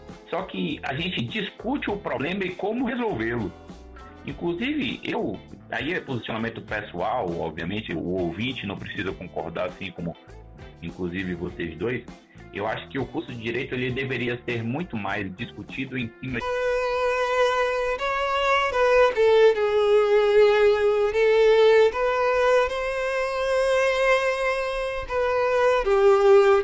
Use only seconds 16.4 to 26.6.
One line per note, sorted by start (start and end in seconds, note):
16.40 17.98 B4
17.98 18.72 C#5
18.72 19.11 B4
19.15 19.54 A4
19.55 21.13 G#4
21.13 21.92 A4
21.92 22.68 B4
22.68 25.05 C5
25.08 25.84 B4
25.84 26.63 G4